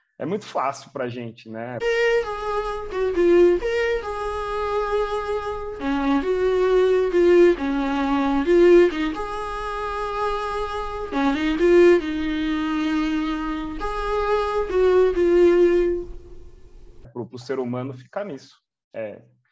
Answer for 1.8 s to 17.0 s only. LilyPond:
\new Staff \with { instrumentName = "viola" } { \time 4/4 \tempo 4 = 135 ais'4 gis'4. fis'8 f'4 | ais'4 gis'2.~ | gis'4 cis'4 fis'2 | f'4 cis'2 f'4 |
dis'8 gis'2.~ gis'8~ | gis'4 cis'8 dis'8 f'4 dis'4~ | dis'2. gis'4~ | gis'4 fis'4 f'2 | }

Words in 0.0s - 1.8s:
É muito fácil para a gente, né?